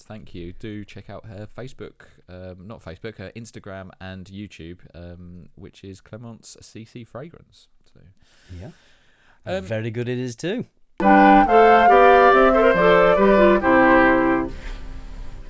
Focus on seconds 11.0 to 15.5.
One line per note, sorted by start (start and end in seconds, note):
11.00 11.43 G3
11.00 11.46 D4
11.00 11.43 B4
11.00 11.46 G5
11.46 11.88 A3
11.46 11.87 A4
11.46 11.89 C5
11.46 12.33 F5
11.87 12.31 B3
11.87 12.52 G4
11.87 12.53 D5
12.32 12.73 C4
12.32 12.75 E5
12.53 12.62 A4
12.53 13.15 C5
12.62 12.73 A#4
12.73 13.16 F3
12.73 13.18 A4
12.73 13.61 D5
13.15 13.60 G3
13.15 13.37 G4
13.15 13.58 B4
13.37 13.59 F4
13.61 14.49 C3
13.61 14.47 E4
13.61 14.47 G4
13.61 14.48 C5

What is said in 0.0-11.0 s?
Thank you. Do check out her Facebook, um, not Facebook, her Instagram and YouTube, um, which is Clements CC Fragrance. So Yeah. Um, Very good it is too.